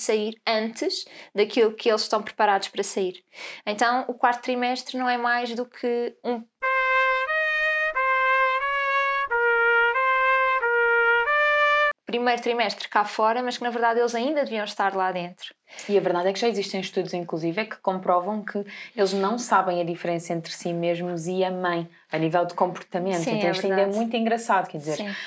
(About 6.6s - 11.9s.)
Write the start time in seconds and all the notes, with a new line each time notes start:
6.62 C5
7.26 D#5
7.95 C5
8.60 C#5
9.30 A#4
9.93 C5
10.61 A#4
11.25 D5